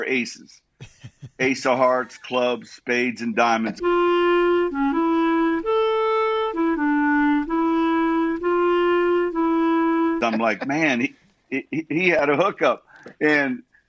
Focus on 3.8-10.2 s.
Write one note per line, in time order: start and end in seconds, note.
3.80 4.71 F4
4.71 4.92 C#4
4.92 5.61 E4
5.63 6.54 A4
6.54 6.76 E4
6.76 7.45 D4
7.46 8.38 E4
8.40 9.32 F4
9.32 10.21 E4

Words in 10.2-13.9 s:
I'm like, man, he, he, he had a hookup, and